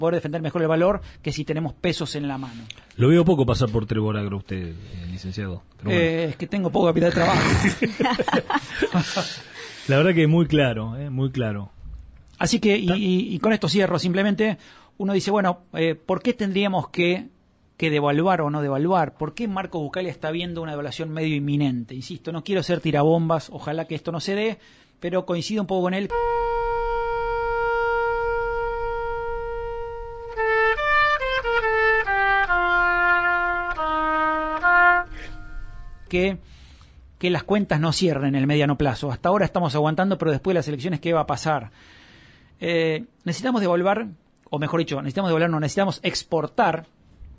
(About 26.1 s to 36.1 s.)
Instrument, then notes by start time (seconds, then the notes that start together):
oboe
26.10 A#4
30.35 A4
30.76 D5
31.19 C5
31.43 A#4
31.61 A4
32.05 G4
32.47 F4
33.75 D#4
34.61 F4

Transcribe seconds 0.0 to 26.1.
poder defender mejor el valor que si tenemos pesos en la mano. Lo veo poco pasar por Trevor Agro usted, eh, licenciado. Eh, es que tengo poco capital de trabajo. la verdad que es muy claro, eh, muy claro. Así que, y, y, con esto cierro, simplemente uno dice, bueno, eh, ¿por qué tendríamos que que devaluar o no devaluar. ¿Por qué Marco Buscalia está viendo una devaluación medio inminente? Insisto, no quiero ser tirabombas, ojalá que esto no se dé, pero coincido un poco con él